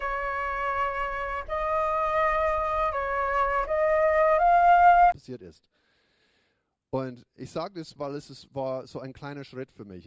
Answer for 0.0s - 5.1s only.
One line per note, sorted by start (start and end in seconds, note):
0.00 1.44 C#5
1.48 2.92 D#5
2.92 3.65 C#5
3.66 4.39 D#5
4.39 5.12 F5